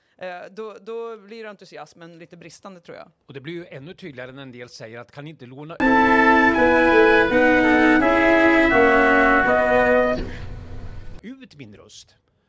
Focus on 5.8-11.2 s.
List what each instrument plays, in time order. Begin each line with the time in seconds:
5.80 tuba C4, cello E4, oboe A4, trumpet A5
6.53 tuba B3, oboe B4, trumpet G#5
6.91 tuba A3
7.30 tuba B3, cello D#4, trumpet F#5
7.62 oboe A4
7.99 tuba C#4, cello E4, oboe G#4, trumpet E5
8.69 tuba A#3, cello C#4, oboe F#4
9.45 tuba B3, cello B3, trumpet D#5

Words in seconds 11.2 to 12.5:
ut min röst?